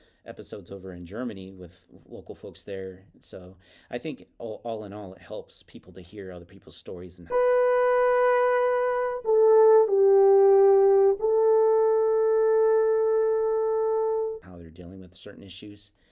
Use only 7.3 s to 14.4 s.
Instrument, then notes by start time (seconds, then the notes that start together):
horn
7.30 B4
9.24 A4
9.87 G4
11.19 A4